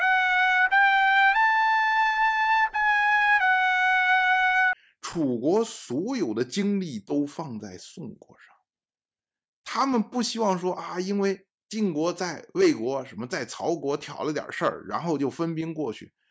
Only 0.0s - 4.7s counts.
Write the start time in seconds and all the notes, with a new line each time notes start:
0.00 F#5
0.70 G5
1.34 A5
2.73 G#5
3.40 F#5